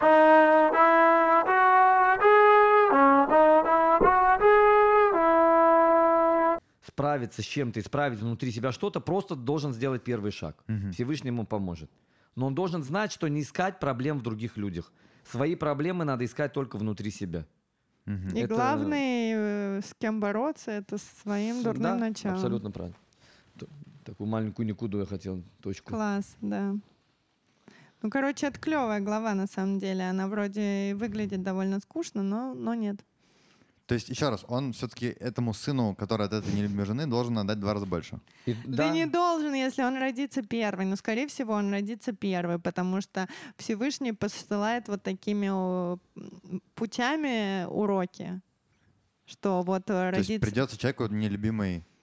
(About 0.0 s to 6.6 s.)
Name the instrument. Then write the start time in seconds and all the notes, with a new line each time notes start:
trombone
0.01 D#4
0.72 E4
1.46 F#4
2.20 G#4
2.91 C#4
3.30 D#4
3.64 E4
4.03 F#4
4.40 G#4
5.13 E4